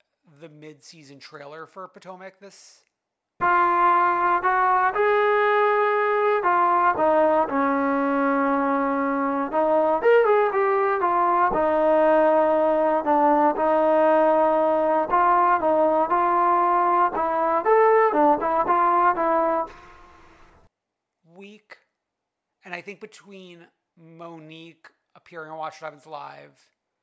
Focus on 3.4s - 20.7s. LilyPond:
\new Staff \with { instrumentName = "trombone" } { \time 4/4 \tempo 4 = 118 f'2 fis'4 gis'4~ | gis'2 f'4 dis'4 | cis'1 | dis'4 ais'8 gis'8 g'4 f'4 |
dis'2. d'4 | dis'2. f'4 | dis'4 f'2 e'4 | a'4 d'8 e'8 f'4 e'4 | }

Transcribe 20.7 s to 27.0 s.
week, and I think between Monique appearing on Watch What Happens Live